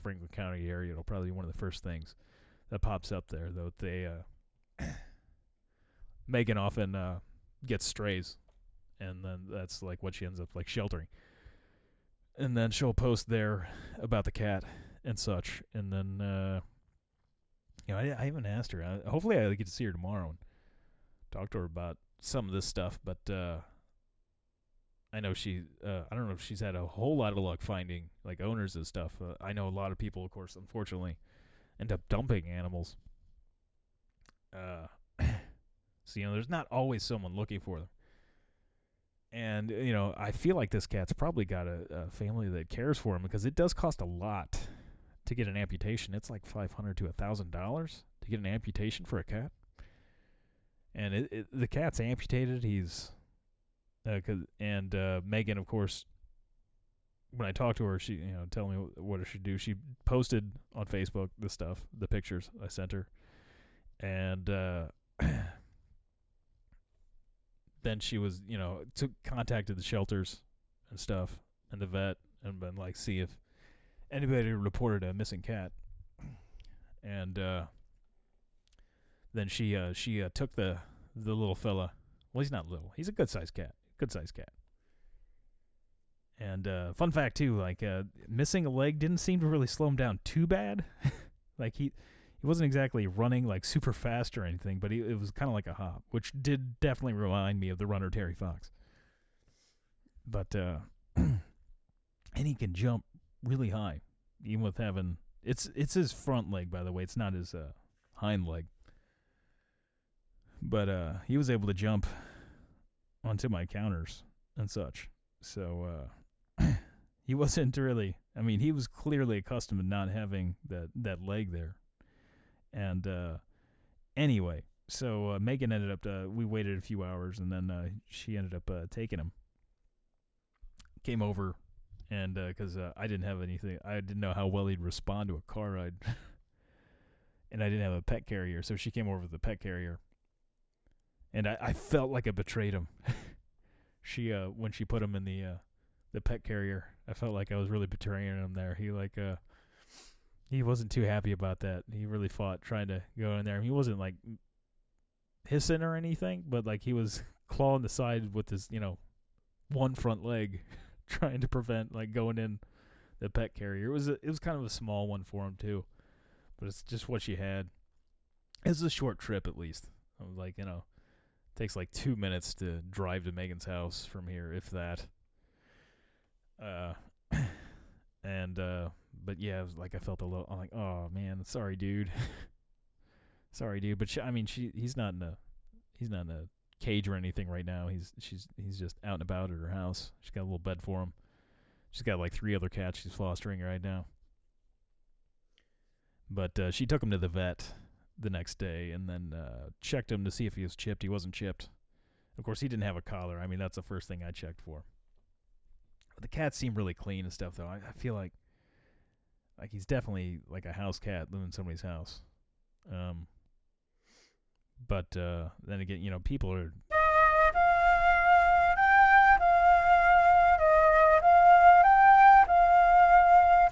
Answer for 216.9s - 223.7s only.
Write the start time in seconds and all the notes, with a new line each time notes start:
216.91 D#5
217.53 F5
218.76 G5
219.39 F5
220.58 D#5
221.21 F5
221.83 G5
222.47 F5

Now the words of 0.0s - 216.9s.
Franklin County area, it'll probably be one of the first things that pops up there. Though they, uh, Megan often uh, gets strays, and then that's like what she ends up like sheltering. And then she'll post there about the cat and such, and then uh, you know, I, I haven't asked her. I, hopefully, I get to see her tomorrow and talk to her about some of this stuff. But uh, I know she. Uh, I don't know if she's had a whole lot of luck finding like owners of stuff. Uh, I know a lot of people, of course, unfortunately, end up dumping animals. Uh, so you know, there's not always someone looking for them. And you know, I feel like this cat's probably got a, a family that cares for him because it does cost a lot to get an amputation. It's like five hundred to a thousand dollars to get an amputation for a cat. And it, it, the cat's amputated. He's uh, and uh, Megan, of course, when I talked to her, she you know tell me what I should do. She posted on Facebook the stuff, the pictures I sent her, and uh, then she was, you know, took contacted the shelters and stuff and the vet and been like, see if anybody reported a missing cat. And uh, then she uh, she uh, took the the little fella. Well, he's not little. He's a good sized cat. Good sized cat. And uh, fun fact too, like uh, missing a leg didn't seem to really slow him down too bad. like he he wasn't exactly running like super fast or anything, but he, it was kind of like a hop, which did definitely remind me of the runner Terry Fox. But uh, and he can jump really high, even with having it's it's his front leg, by the way. It's not his uh, hind leg. But uh, he was able to jump onto my counters and such. So uh, he wasn't really. I mean, he was clearly accustomed to not having that that leg there. And uh, anyway, so uh, Megan ended up. Uh, we waited a few hours, and then uh, she ended up uh, taking him. Came over, and because I didn't have anything, I didn't know how well he'd respond to a car ride, and I didn't have a pet carrier, so she came over with the pet carrier, and I, I felt like I betrayed him. she uh, when she put him in the uh, the pet carrier, I felt like I was really betraying him there. He like uh he wasn't too happy about that. He really fought trying to go in there. He wasn't like hissing or anything, but like he was clawing the side with his, you know, one front leg, trying to prevent like going in the pet carrier. It was a, it was kind of a small one for him too, but it's just what she had. It's a short trip at least. I was like, you know, takes like two minutes to drive to Megan's house from here, if that. Uh, and uh, but yeah, it was like I felt a little. I'm like, oh man, sorry, dude. sorry, dude. But she, I mean, she he's not in a he's not in a cage or anything right now. He's she's he's just out and about at her house. She's got a little bed for him. She's got like three other cats she's fostering right now. But uh, she took him to the vet the next day and then uh, checked him to see if he was chipped. He wasn't chipped. Of course, he didn't have a collar. I mean, that's the first thing I checked for. The cats seem really clean and stuff, though. I, I feel like like he's definitely like a house cat living in somebody's house. Um, but uh, then again, you know, people are